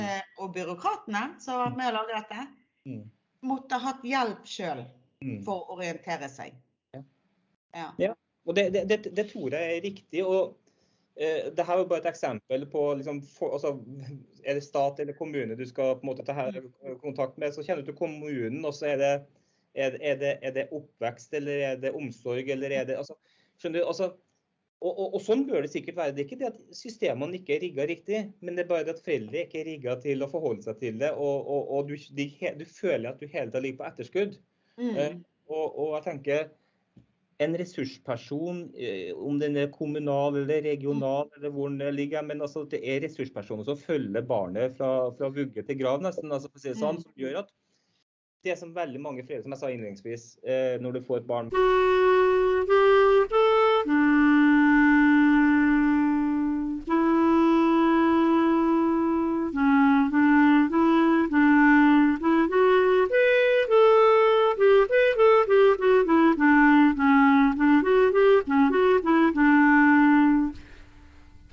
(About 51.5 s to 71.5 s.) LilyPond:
\new Staff \with { instrumentName = "clarinet" } { \time 4/4 \tempo 4 = 101 fis'2 g'4 a'4 | d'1~ | d'4 e'2.~ | e'4. cis'4 d'4 e'8~ |
e'8 d'4. e'8 fis'4 b'8~ | b'8 a'4. g'8 b'8 a'8 g'8 | fis'8 e'8 d'4 cis'4 d'8 fis'8 | g'8 cis'8 fis'8 e'8 d'2 | }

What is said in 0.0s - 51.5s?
eh, og byråkratene som har vært med å lage dette, mm. måtte hatt hjelp sjøl mm. for å orientere seg. Ja. ja. ja. Og det, det, det, det, tror jeg er riktig. og eh, det her er bare et eksempel på liksom, for, altså, Er det stat eller kommune du skal på en måte ta her mm. kontakt med, så kjenner du til kommunen, og så er det, er, er, det, er det oppvekst eller er det omsorg eller er det altså, skjønner du, altså, og, og, og, sånn bør det sikkert være. Det er ikke det at systemene ikke er rigga riktig, men det er bare det at foreldre ikke er rigga til å forholde seg til det. Og, og du, de, du, føler at du hele tida ligger på etterskudd. Mm. Uh, og, jeg tenker en ressursperson, uh, om den er kommunal eller regional, mm. eller hvor den ligger, men altså, det er ressurspersoner som følger barnet fra, fra vugge til grav, nesten, altså, for å si det sånn, mm. som gjør at det som veldig mange foreldre, som jeg sa innledningsvis, eh, når du får et barn